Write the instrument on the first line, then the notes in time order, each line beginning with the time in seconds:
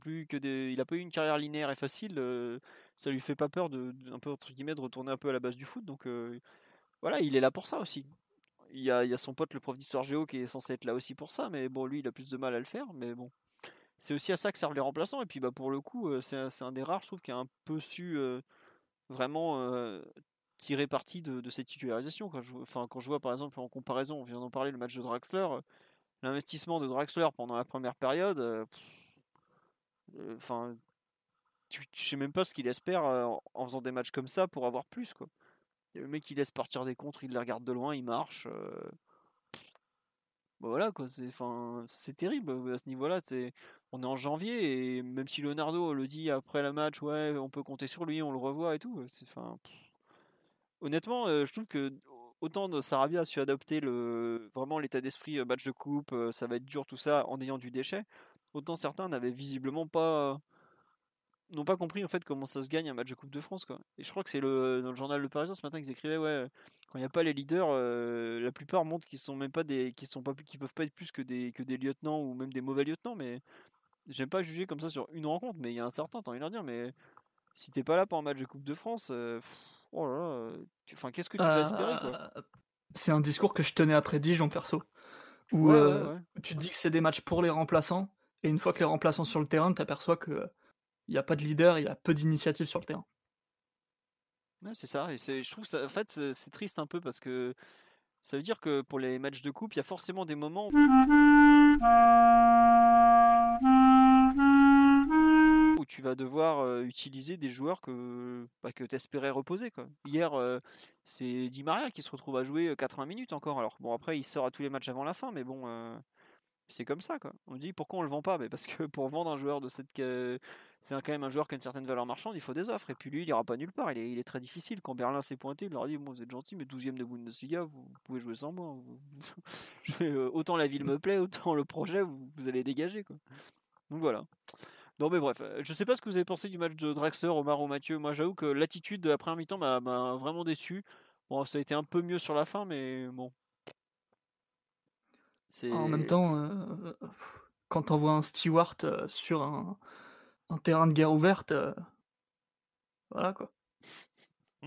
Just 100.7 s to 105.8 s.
clarinet
100.70 D4
100.86 C4
101.06 D4
101.79 A#3
103.60 C4
104.33 C#4
105.06 D#4